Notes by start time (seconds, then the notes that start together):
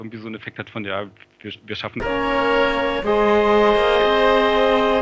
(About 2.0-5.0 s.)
2.00 A#3 C#4 A#4 C#5
3.02 G#3 G#4 C5 D#5
3.75 A#3
4.03 C4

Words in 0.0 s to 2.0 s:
irgendwie so einen Effekt hat von, ja, wir, wir schaffen